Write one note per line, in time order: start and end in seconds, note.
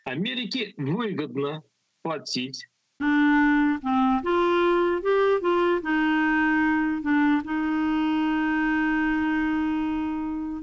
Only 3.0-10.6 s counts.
3.00 3.79 D4
3.81 4.22 C4
4.22 5.01 F4
5.01 5.41 G4
5.41 5.81 F4
5.82 7.02 D#4
7.02 7.42 D4
7.44 10.62 D#4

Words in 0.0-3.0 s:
Америке выгодно платить